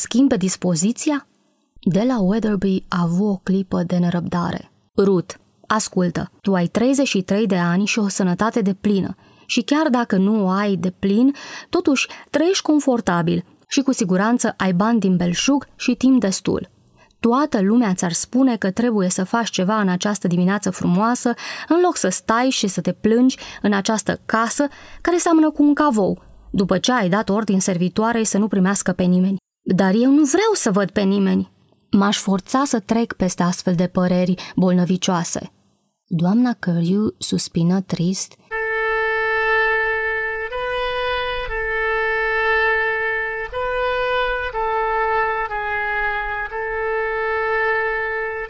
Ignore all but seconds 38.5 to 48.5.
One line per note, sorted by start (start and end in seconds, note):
38.50 40.50 A4
40.50 41.49 B4
41.49 43.49 A4
43.52 44.52 B4
44.53 45.49 A4
45.49 46.49 G#4
46.50 48.49 A4